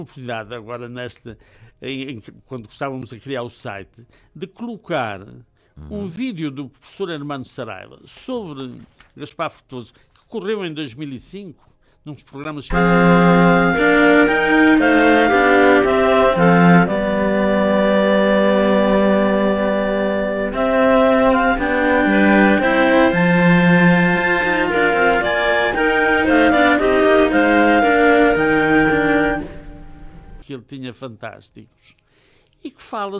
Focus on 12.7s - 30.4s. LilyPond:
<<
  \new Staff \with { instrumentName = "clarinet" } { \time 4/4 \tempo 4 = 115 f''2. g''4 | f''2 e''4 f''4 | d''1~ | d''2. e''4~ |
e''8 f''8 g''2. | a''2. f''4 | gis''4 g''4 f''4 dis''4 | f''2 g''2 | }
  \new Staff \with { instrumentName = "clarinet" } { \time 4/4 gis'2 ais'2 | c''4 g'2 a'4 | g'1~ | g'1~ |
g'2 b'4 c''4~ | c''2. ais'4 | d''4 ais'4 c''8 d''8 g'4 | c''4 ais'2. | }
  \new Staff \with { instrumentName = "cello" } { \time 4/4 c'2 d'4 dis'4~ | dis'4 d'4 c'2 | b1~ | b2. c'4~ |
c'4 d'2 e'4 | f'1~ | f'4 dis'4. d'8 dis'4~ | dis'4 d'4 dis'4 d'4 | }
  \new Staff \with { instrumentName = "cello" } { \time 4/4 f2 ais4 dis'4 | a4 b4 c'4 f4 | g1~ | g2. c'4~ |
c'4 b4 g4 c'4 | f2 f'8 dis'8 d'8 c'8 | ais4 dis'4 a8 b8 c'8 ais8 | gis4 ais4 dis2 | }
>>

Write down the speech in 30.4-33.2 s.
que ele tinha fantásticos, e que fala